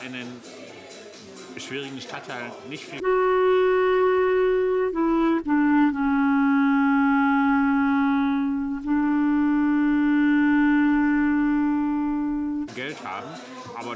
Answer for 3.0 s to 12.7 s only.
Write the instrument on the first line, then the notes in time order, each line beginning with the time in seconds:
clarinet
3.00 F#4
4.91 E4
5.45 D4
5.91 C#4
8.83 D4